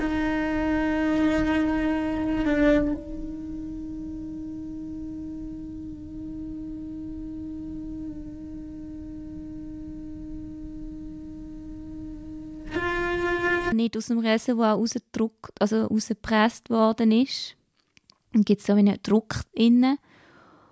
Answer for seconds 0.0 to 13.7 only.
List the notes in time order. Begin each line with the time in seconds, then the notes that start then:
0.00 D#4
2.45 D4
2.94 D#4
12.75 F4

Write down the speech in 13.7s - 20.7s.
nicht aus dem Reservoir rausgedruckt, also rausgepresst worden ist. Und gibt es so einen Druck innen.